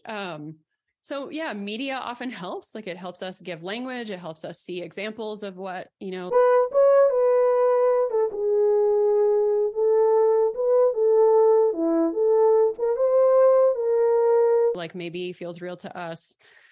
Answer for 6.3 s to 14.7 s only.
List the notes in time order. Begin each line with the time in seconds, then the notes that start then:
6.30 B4
6.71 C#5
7.10 B4
8.10 A4
8.32 G#4
9.73 A4
10.54 B4
10.93 A4
11.73 E4
12.13 A4
12.78 A#4
12.96 C5
13.75 A#4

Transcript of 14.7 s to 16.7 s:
like maybe feels real to us.